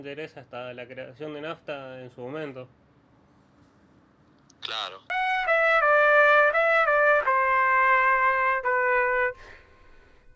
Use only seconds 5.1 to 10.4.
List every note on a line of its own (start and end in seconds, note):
5.10 5.45 F#5
5.47 5.81 E5
5.81 6.51 D5
6.53 6.86 E5
6.86 7.21 D5
7.26 8.63 C5
8.63 9.34 B4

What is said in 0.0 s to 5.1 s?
interés hasta la creación de Nafta en su momento. Claro,